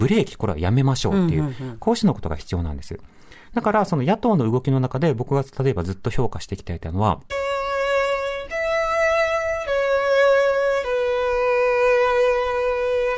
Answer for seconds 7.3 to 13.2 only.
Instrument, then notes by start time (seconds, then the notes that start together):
violin
7.30 C#5
8.50 E5
9.66 C#5
10.83 B4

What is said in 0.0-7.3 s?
ブレーキ、これはやめましょうっていう、うんうんうん、こうしたのことが必要なんです。だから、その野党の動きの中で僕が例えばずっと評価してきていたのは、